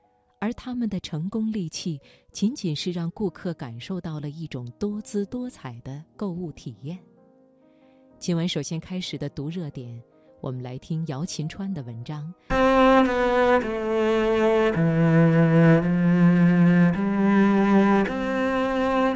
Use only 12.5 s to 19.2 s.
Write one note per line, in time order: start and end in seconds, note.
12.50 13.05 C4
13.05 13.61 B3
13.62 14.73 A3
14.75 15.82 E3
15.82 16.93 F3
16.94 18.06 G3
18.08 19.16 C4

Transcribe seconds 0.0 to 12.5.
而他们的成功利器，仅仅是让顾客感受到了一种多姿多彩的购物体验。今晚首先开始的读热点，我们来听姚琴川的文章